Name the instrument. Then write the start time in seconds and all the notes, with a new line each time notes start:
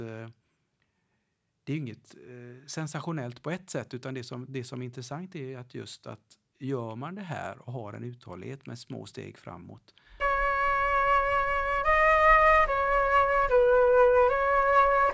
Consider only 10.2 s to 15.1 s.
flute
10.20 C#5
11.84 D#5
12.67 C#5
13.49 B4
14.29 C#5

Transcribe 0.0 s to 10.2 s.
eh, det är ju inget eh, sensationellt på ett sätt utan det som, det som är intressant är att just att gör man det här och har en uthållighet med små steg framåt